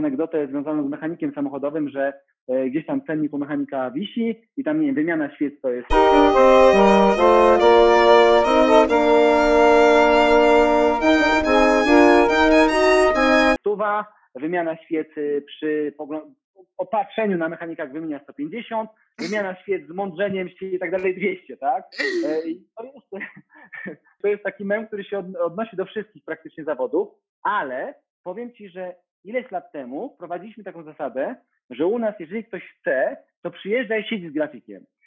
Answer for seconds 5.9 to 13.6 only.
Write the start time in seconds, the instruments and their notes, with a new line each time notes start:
5.90 bassoon D#4, horn G4, saxophone A#4, violin D#5
6.11 bassoon D4
6.33 bassoon C4, saxophone C5
6.72 bassoon G3, saxophone A#4
7.17 bassoon A3, horn F4, saxophone C5
7.59 bassoon A#3, saxophone A#4, violin D5
8.44 bassoon C4, horn D#4, violin D#5
8.66 saxophone A4
8.88 bassoon A#3, horn D4, saxophone A#4, violin F5
10.99 horn D#4, bassoon D#4, violin G5
11.19 horn D4
11.32 horn D#4
11.44 bassoon C4, saxophone G#4, violin G#5
11.84 bassoon D4, horn F4, saxophone A#4
12.27 horn D#4, bassoon D#4, violin G5
12.50 violin G#5
12.68 horn F#4, saxophone D#5, violin A#5
13.14 bassoon C4, horn D#4, violin G#5